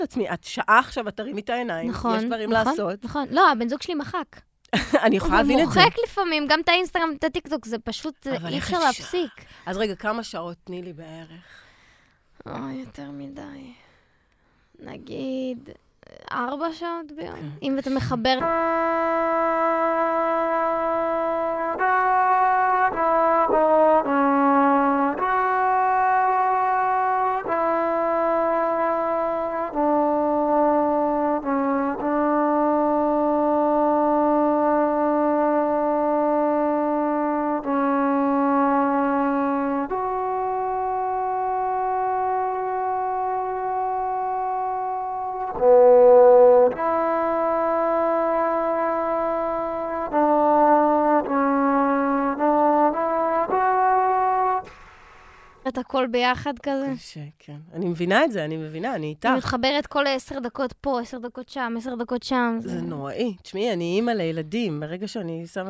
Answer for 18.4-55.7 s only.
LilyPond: \new Staff \with { instrumentName = "trombone" } { \time 4/4 \tempo 4 = 53 e'2. fis'4 | e'8 dis'8 cis'4 fis'2 | e'2 d'4. cis'8 | d'1~ |
d'4 cis'2 fis'4~ | fis'1 | b4 e'2. | d'4 cis'4 d'8 e'8 fis'4 | }